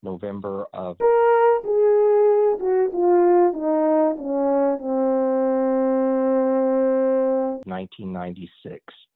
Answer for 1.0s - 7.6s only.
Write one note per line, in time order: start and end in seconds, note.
1.00 1.62 A#4
1.63 2.58 G#4
2.59 2.91 F#4
2.93 3.53 F4
3.53 4.16 D#4
4.18 4.78 C#4
4.78 7.62 C4